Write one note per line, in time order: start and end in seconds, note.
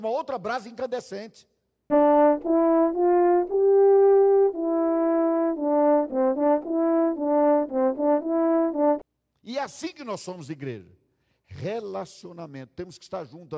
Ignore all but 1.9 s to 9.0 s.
1.90 2.41 D4
2.44 2.94 E4
2.94 3.46 F4
3.49 4.53 G4
4.53 5.56 E4
5.56 6.08 D4
6.09 6.35 C4
6.35 6.61 D4
6.64 7.16 E4
7.16 7.68 D4
7.68 7.95 C4
7.97 8.21 D4
8.21 8.73 E4
8.73 8.99 D4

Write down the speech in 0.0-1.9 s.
uma outra brasa incandescente.